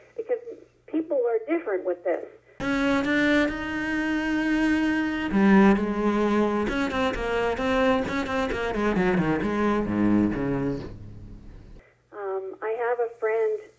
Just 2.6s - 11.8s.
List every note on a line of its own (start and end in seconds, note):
2.60 3.04 C#4
3.04 3.48 D4
3.48 5.30 D#4
5.31 5.76 G3
5.76 6.67 G#3
6.68 6.91 C#4
6.91 7.13 C4
7.14 7.57 A#3
7.57 8.03 C4
8.08 8.26 C#4
8.26 8.49 C4
8.52 8.74 A#3
8.74 8.96 G#3
8.96 9.17 F#3
9.17 9.40 D#3
9.42 9.86 G#3
9.86 10.31 G#2
10.34 10.79 C#3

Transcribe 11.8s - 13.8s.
Um, I have a friend